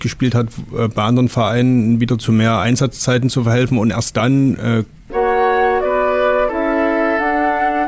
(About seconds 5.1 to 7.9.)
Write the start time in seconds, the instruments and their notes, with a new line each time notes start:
5.10 bassoon A#3, clarinet F#4, oboe C#5, flute F#5
5.80 bassoon B3, oboe B4, flute D5
6.47 bassoon C#4, clarinet E4, oboe A4, flute E5
7.18 bassoon D4, clarinet D4, flute F#5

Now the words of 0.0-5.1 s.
gespielt hat, äh, bei anderen Vereinen wieder zu mehr Einsatzzeiten zu verhelfen und erst dann äh,